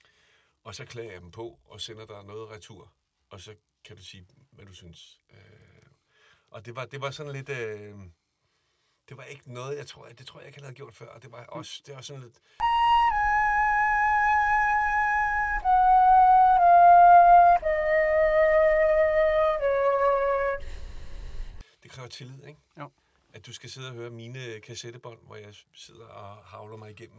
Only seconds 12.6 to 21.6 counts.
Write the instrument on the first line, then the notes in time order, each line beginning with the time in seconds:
flute
12.60 A#5
13.10 G#5
15.62 F#5
16.58 F5
17.62 D#5
19.60 C#5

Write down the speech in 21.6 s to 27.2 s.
det kræver tillid, ikke? Jo. At du skal sidde og høre mine kassettebånd, hvor jeg sidder og havler mig igennem